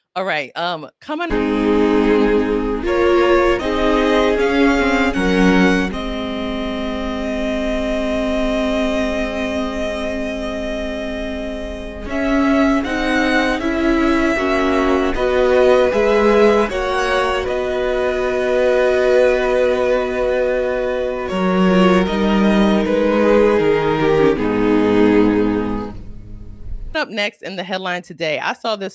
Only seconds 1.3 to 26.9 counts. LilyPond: <<
  \new Staff \with { instrumentName = "violin" } { \time 4/4 \tempo 4 = 78 gis'2 cis''4 dis''4 | f''4 fis''4 dis''2~ | dis''1~ | dis''2 e''4 fis''4 |
e''2 dis''4 e''4 | fis''4 dis''2.~ | dis''2 cis''4 dis''4 | b'4 ais'4 gis'2 | }
  \new Staff \with { instrumentName = "violin" } { \time 4/4 dis'2 ais'4 gis'4~ | gis'4 ais'4 gis'2~ | gis'1~ | gis'1~ |
gis'4 fis'4 b'2 | cis''4 b'2.~ | b'2 ais'2~ | ais'8 gis'4 g'8 dis'2 | }
  \new Staff \with { instrumentName = "viola" } { \time 4/4 c'2 f'4 dis'4 | cis'8 c'8 cis'4 c'2~ | c'1~ | c'2 cis'4 dis'4 |
e'4 cis'4 fis'4 gis'4 | fis'1~ | fis'2~ fis'8 f'8 dis'4~ | dis'4.~ dis'16 cis'16 b2 | }
  \new Staff \with { instrumentName = "cello" } { \time 4/4 gis2 ais4 c'4 | cis'4 fis4 gis2~ | gis1~ | gis2 cis'4 c'4 |
cis'4 ais4 b4 gis4 | ais4 b2.~ | b2 fis4 g4 | gis4 dis4 gis,2 | }
>>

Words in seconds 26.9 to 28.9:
up next in the headline today, I saw this